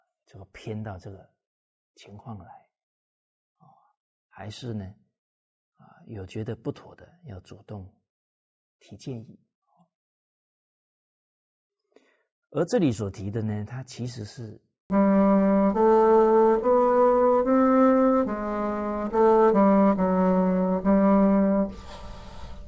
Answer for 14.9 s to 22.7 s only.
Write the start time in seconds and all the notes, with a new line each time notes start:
14.90 G3
15.73 A3
16.62 B3
17.44 C4
18.25 G#3
19.11 A3
19.52 G3
19.96 F#3
20.83 G3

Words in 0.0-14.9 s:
这个偏到这个情况来啊，还是呢啊，有觉得不妥的，要主动提建议。而这里所提的呢，它其实是